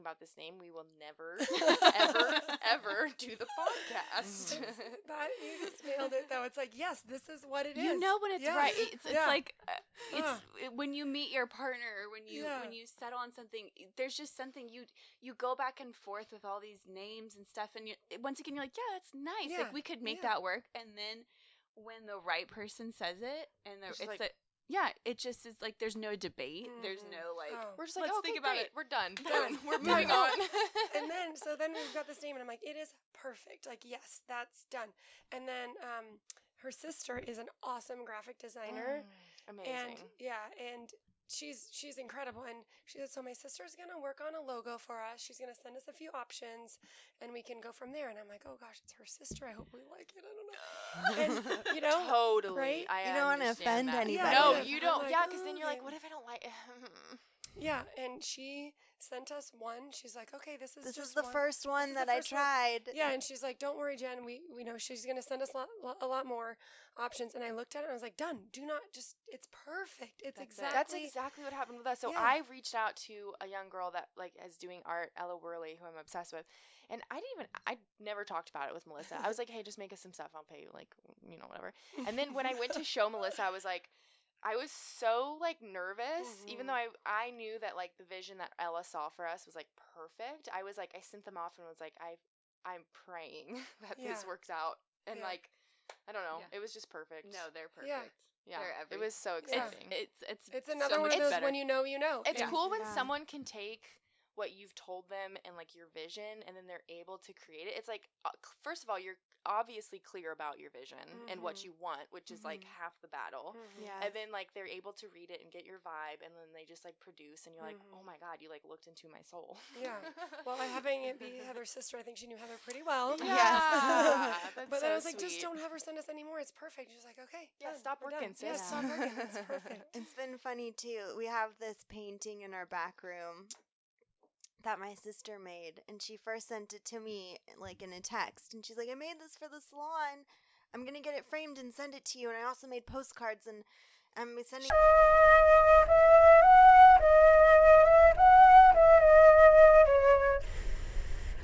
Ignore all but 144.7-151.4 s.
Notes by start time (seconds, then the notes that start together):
144.70 D#5
145.87 E5
146.41 F#5
146.99 D#5
147.84 E5
148.16 F#5
148.74 E5
149.00 D#5
149.85 C#5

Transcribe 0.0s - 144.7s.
about this name, we will never, ever, ever do the podcast. That you just nailed it though. It's like, yes, this is what it is. you know when it's Yeah. right. It's, it's Yeah. like uh, it's Uh. it- when you meet your partner, when you Yeah. when you settle on something. There's just something you you go back and forth with all these names and stuff, and you once again you're like, yeah, that's nice. Yeah, Like we could make yeah. that work. And then when the right person says it, and the, It's it's, like- the yeah, it just is like there's no debate. There's Mhm. no like. Oh. We're just like, Let's okay, think about great, it. we're done. Done. We're moving on. and then so then we've got this name and I'm like, it is perfect. Like, yes, that's done. And then um her sister is an awesome graphic designer. Mm, amazing. And yeah, and she's she's incredible. And she said, so my sister's gonna work on a logo for us. She's gonna send us a few options, and we can go from there. And I'm like, oh gosh, it's her sister. I hope we like it. I don't know. And you know, totally. right? I You don't wanna offend that. anybody. No, Yeah. you don't. like, yeah, because then you're like, what if I don't like? Yeah. And she sent us one. She's like, okay, this is This just is the one. first one is that the I first one. tried. Yeah, and she's like, "Don't worry, Jen. We, we know she's gonna send us a lot, lo- a lot more options." And I looked at it and I was like, "Done. Do not just. It's perfect. It's That's it. exactly. That's exactly what happened with us. So Yeah. I reached out to a young girl that like is doing art, Ella Worley, who I'm obsessed with, and I didn't even I never talked about it with Melissa. I was like, hey, just make us some stuff. I'll pay you, like you know whatever. And then when I went to show Melissa, I was like. I was so like nervous, even Mhm. though I I knew that like the vision that Ella saw for us was like perfect. I was like I sent them off and was like I I'm praying that this works out and Yeah. like I don't know, Yeah. it was just perfect. No, they're perfect. Yeah. yeah, they're it was so exciting. It's it's It's so another one much of those better. when you know, you know. It's Yeah. cool when Yeah. someone can take what you've told them and like your vision and then they're able to create it. It's like uh, first of all, you're obviously clear about your vision and what Mhm. you want, which is like Mhm. half the battle. Mhm. Yeah. And then like they're able to read it and get your vibe and then they just like produce and you're like. "Oh my god, you like looked into my soul." Yeah. Well, I having it be Heather's sister, I think she knew Heather pretty well. Yeah. Yes. That's but then I so was like, just don't have her send us anymore. It's perfect. She's like, okay. Yeah, done. stop We're working, done. Yeah, sis. stop working. It's perfect. It's been funny too. We have this painting in our back room that my sister made, and she first sent it to me like in a text, and she's like, "I made this for the salon. I'm gonna get it framed and send it to you." And I also made postcards, and I'm sending.